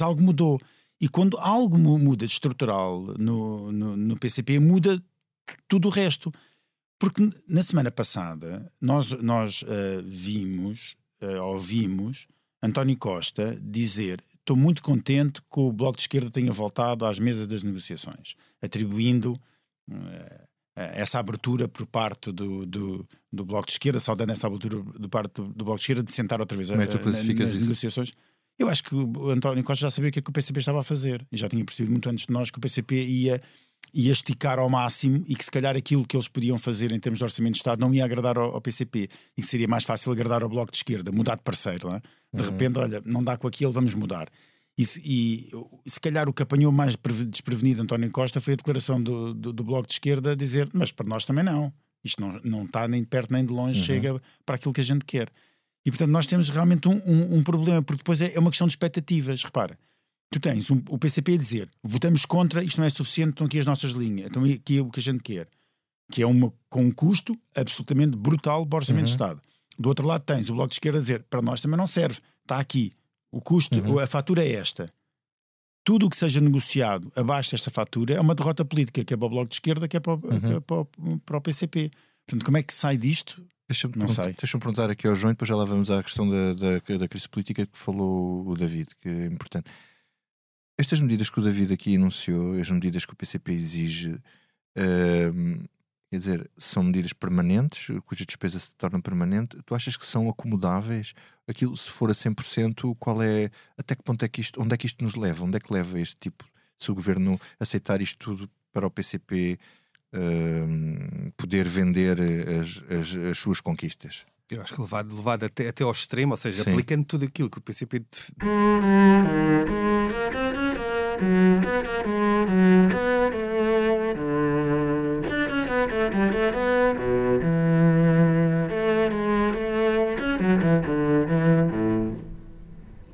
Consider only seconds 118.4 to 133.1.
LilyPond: \new Staff \with { instrumentName = "cello" } { \time 4/4 \tempo 4 = 140 gis4 g4 dis4 gis4 | ais8 c'8 cis'8 ais4 fis4 b8 | ais8 gis4 fis4 b4 a8~ | a4. d2~ d8 |
d'8 cis'8 b8 a8 g8 a8 b4 | b,4 e2. | a4 gis4 a4. cis'8 | fis8 e8 d4 e4 a,4 | }